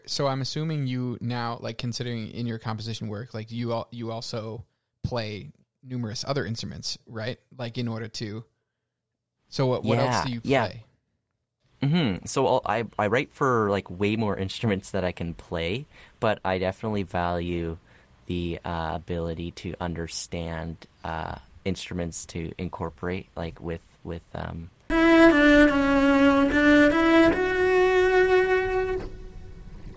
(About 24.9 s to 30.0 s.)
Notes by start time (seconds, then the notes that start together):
24.90 E4
25.31 D4
25.69 C#4
26.51 D4
26.90 E4
27.33 F#4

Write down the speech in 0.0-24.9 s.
So, I'm assuming you now, like, considering in your composition work, like you all, you also play numerous other instruments, right? Like, in order to. So, what what else do you yeah. play? hmm So I'll, I I write for like way more instruments that I can play, but I definitely value the uh, ability to understand uh, instruments to incorporate like with with um,